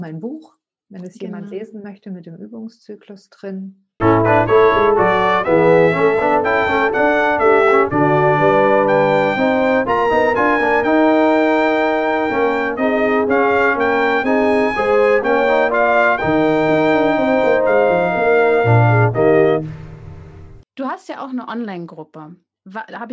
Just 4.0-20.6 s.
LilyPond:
<<
  \new Staff \with { instrumentName = "trumpet" } { \time 4/4 \tempo 4 = 123 a'8 b'8 cis''4 d''4 e''4~ | e''4 g''4 fis''4 e''4 | d''2 g''2 | ais''4 gis''4 g''2~ |
g''2 dis''4 f''4 | g''4 gis''2 g''4 | f''4 g''2. | f''2. dis''4 | }
  \new Staff \with { instrumentName = "horn" } { \time 4/4 e'4 a'2 gis'4 | a'2. g'4 | fis'4 b'2 c''4 | ais'1~ |
ais'2 gis'2 | ais'4 gis'4 c''4 cis''4 | d''4 ais'2 c''4~ | c''4 ais'4. gis'8 g'4 | }
  \new Staff \with { instrumentName = "trombone" } { \time 4/4 cis'8 d'8 e'4 fis'4 b4 | cis'8 d'8 e'8 cis'8 d'4. cis'8 | d'2. dis'4 | f'8 dis'8 f'8 d'8 dis'2~ |
dis'4 cis'4 dis'4 cis'4~ | cis'4 dis'4 gis'4 cis'8 dis'8 | f'4 dis'2.~ | dis'2 d'4 ais4 | }
  \new Staff \with { instrumentName = "tuba" } { \time 4/4 a,4 a8 gis8 fis4 e4 | a8 b8 cis'8 a8 d'4 a4 | d4 g2 c'4 | ais8 b8 d'8 ais8 dis'2~ |
dis'4 ais4 c'4 cis'4 | ais4 c'4 gis4 ais4~ | ais4 dis4 dis'8 d'8 c'8 ais8 | gis8 f8 ais4 ais,4 dis4 | }
>>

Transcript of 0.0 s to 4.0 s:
mein Buch, wenn es genau. jemand lesen möchte mit dem Übungszyklus drin.